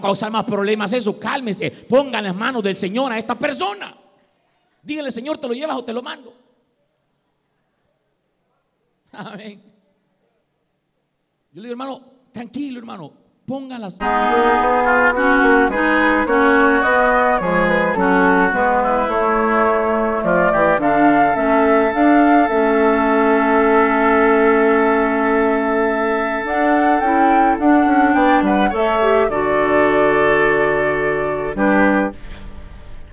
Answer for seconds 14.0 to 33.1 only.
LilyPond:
<<
  \new Staff \with { instrumentName = "flute" } { \time 4/4 \tempo 4 = 106 gis'2 fis'4 b'4 | cis''4 dis''4 cis''8 b'8 a'4 | b'4 cis''2 d''4 | f''4 e''4 f''4 e''4~ |
e''1~ | e''2 fis''4 g''4 | fis''4 g''8 fis''8 e''4 d''4~ | d''2. b'4 | }
  \new Staff \with { instrumentName = "oboe" } { \time 4/4 dis'4. f'8 fis'4 gis'4 | fis'2 gis'4 fis'4~ | fis'8 e'2~ e'8 f'8 g'8 | a'1~ |
a'1~ | a'1~ | a'4 d''8 b'8 cis''4 a'4~ | a'2. g'4 | }
  \new Staff \with { instrumentName = "clarinet" } { \time 4/4 b2 cis'4 dis'4 | cis'4 b4 gis4 cis'4 | b4 a2. | d'4 cis'4 d'4 cis'4~ |
cis'1~ | cis'2 d'4 e'4 | d'2 a'8 g'8 fis'4~ | fis'2. d'4 | }
  \new Staff \with { instrumentName = "bassoon" } { \time 4/4 gis8 ais8 b4. ais8 gis4 | ais4 b4 f4 fis4 | gis4 a2 f8 e8 | d4 a4 d'4 a4~ |
a1~ | a2 d'4 cis'4 | d'8 cis'8 b8 g8 a4 d4~ | d2. g4 | }
>>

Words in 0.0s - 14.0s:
a causar más problemas eso. Cálmese, ponga las manos del Señor a esta persona. Dígale, Señor, ¿te lo llevas o te lo mando? Amén. Yo le digo, hermano, tranquilo, hermano, póngalas,